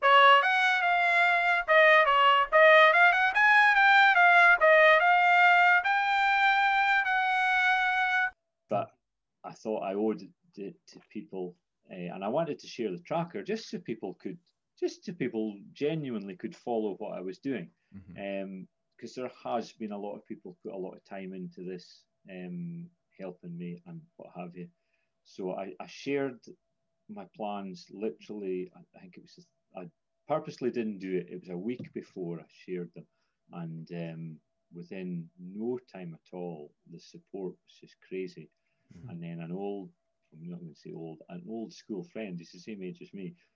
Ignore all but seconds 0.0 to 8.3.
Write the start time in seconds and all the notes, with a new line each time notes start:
0.02 C#5
0.42 F#5
0.82 F5
1.67 D#5
2.05 C#5
2.52 D#5
2.93 F5
3.12 F#5
3.34 G#5
3.75 G5
4.15 F5
4.60 D#5
5.00 F5
5.84 G5
7.04 F#5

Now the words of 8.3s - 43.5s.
but I thought I owed it to people, uh, and I wanted to share the tracker just so people could, just so people genuinely could follow what I was doing Mhm. Because there has been a lot of people put a lot of time into this, um, helping me and what have you. So I, I shared my plans literally. I, think it was just, I purposely didn't do it. It was a week before I shared them, and um, within no time at all, the support was just crazy. And then an old, I'm not going to say old, an old school friend. He's the same age as me,